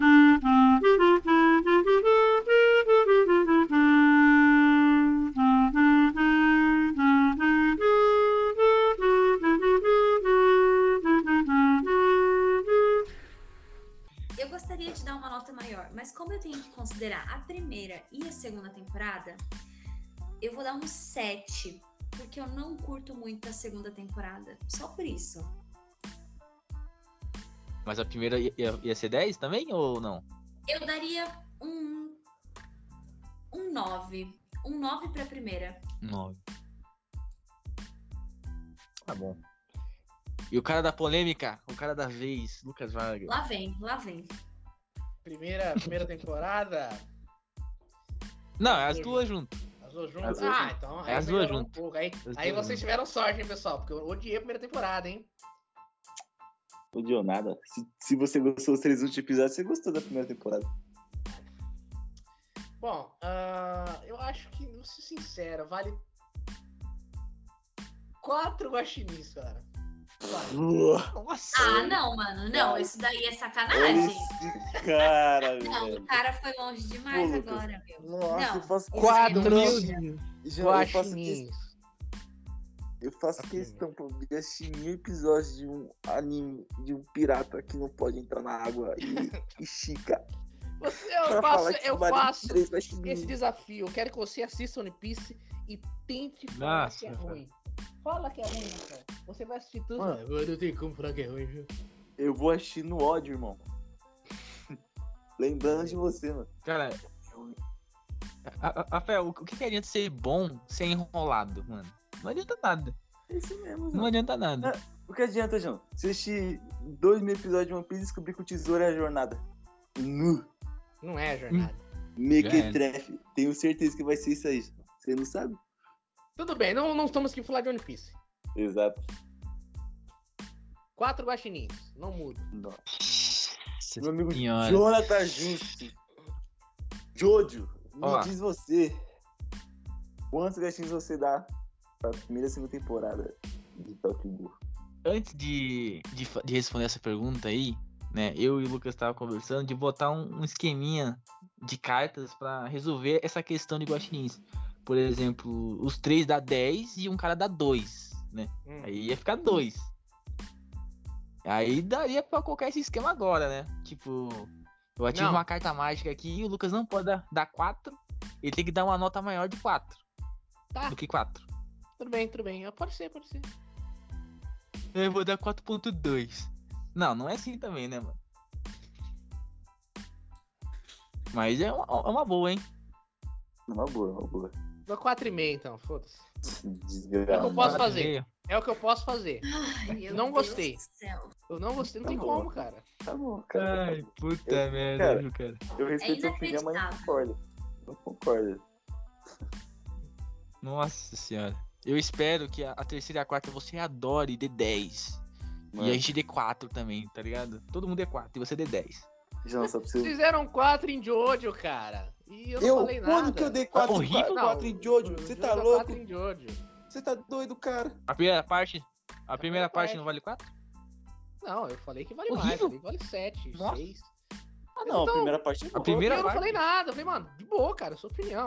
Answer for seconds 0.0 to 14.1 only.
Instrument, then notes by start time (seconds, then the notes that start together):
clarinet
0.00 D4
0.41 C4
0.81 G4
0.98 F4
1.24 E4
1.63 F4
1.84 G4
2.02 A4
2.45 A#4
2.85 A4
3.05 G4
3.26 F4
3.44 E4
3.69 D4
5.33 C4
5.71 D4
6.13 D#4
6.94 C#4
7.36 D#4
7.77 G#4
8.55 A4
8.98 F#4
9.39 E4
9.58 F#4
9.81 G#4
10.21 F#4
11.01 E4
11.23 D#4
11.43 C#4
11.82 F#4
12.64 G#4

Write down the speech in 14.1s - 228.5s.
eu gostaria de dar uma nota maior, mas como eu tenho que considerar a primeira e a segunda temporada, eu vou dar um 7, porque eu não curto muito a segunda temporada. Só por isso. Mas a primeira ia, ia- ser 10 também ou não? Eu daria um. Um 9. Um 9 pra primeira. 9. Tá bom. E o cara da polêmica, o cara da vez, Lucas Vargas. Lá vem, lá vem. Primeira, primeira temporada, Não, é as duas juntas. as duas juntas. As duas ah, juntas. então É aí as duas um juntas. pouco. Aí, As aí duas vocês tiveram sorte, hein, pessoal? Porque eu odiei a primeira temporada, hein? Não odiou nada. Se, se você gostou dos três últimos episódios, você gostou da primeira temporada. Bom, ah, eu acho que, vou ser sincero, vale quatro guaxinins, cara. Nossa! Ah, não, mano. Não, isso daí é sacanagem. Esse cara, Não, velho. o cara foi longe demais Pô, Lucas. agora, meu. Nossa, Não. eu faço Quatro questão-. Já, eu faço, que- guaxinins. eu faço questão pra ver assistir mil episódios de um anime de um pirata que não pode entrar na água e, e chica. Você, eu faço, eu faço três esse desafio. Eu quero que você assista One Piece e tente falar Nossa, que é ruim. Fala que é ruim, Rafael. Você vai assistir tudo. Mano. Agora não tem como falar que é ruim, viu? Eu vou assistir no ódio, irmão. Lembrando de você, mano. Cara, a- a- Rafael, o que que adianta ser bom sem enrolado, mano? Não adianta nada. É isso mesmo, Não mano. adianta nada. O que adianta, João? Você assistir dois mil episódios de One Piece e descobrir que o tesouro é a jornada. Nu. Não é jornada. Mequetrefe. Tenho certeza que vai ser isso aí. Você não sabe? Tudo bem, não, não estamos aqui falar de One Piece. Exato. Quatro guaxinins, não muda. Nossa. Nossa Meu amigo senhora. Jonathan Justo. Jojo, me Ó. diz você. Quantos gatinhos você dá pra primeira e segunda temporada de Tokyo Ghoul? Antes de, de, de responder essa pergunta aí, né, eu e o Lucas estavam conversando de botar um, um esqueminha de cartas pra resolver essa questão de guaxinins. Por exemplo, os três dá 10 e um cara dá 2, né? Hum. Aí ia ficar 2. Aí daria pra colocar esse esquema agora, né? Tipo, eu ativo Não. uma carta mágica aqui e o Lucas não pode dar, dar 4. Ele tem que dar uma nota maior de 4 Tá, do que 4. tudo bem, tudo bem. Pode ser, pode ser. Eu vou dar 4.2. Não, não é assim também, né, mano? Mas é uma, é uma boa, hein? Uma boa, uma boa. Dou quatro e meio, então, foda-se. Desgraçado. Eu não posso Quatro e fazer. É o que eu posso fazer. Ai, Não Deus gostei. Eu não gostei, não Tá tem bom. como, cara. Tá bom, cara. Ai, puta Eu- merda, cara. cara? Eu respeito É sua opinião, mas não concordo. Não concordo. Nossa senhora. Eu espero que a, a terceira e a quarta você adore e dê 10. Mano, E a gente dê 4 também, tá ligado? Todo mundo dê 4 e você dê 10. João, só você. fizeram quatro em Jojo, cara. E eu não Eu, falei nada. quando que eu dei 4 horrível. Não, quatro em Jojo? Você tá é louco? em Jojo. Você tá doido, cara? A primeira parte. A primeira parte parte. não vale 4? Não, eu falei que vale mais. Horrível. Falei que vale sete, Nossa. seis. Ah, não, Então, a primeira parte é a boa. primeira- eu não parte. falei nada. Eu falei, mano, de boa, cara, sua opinião.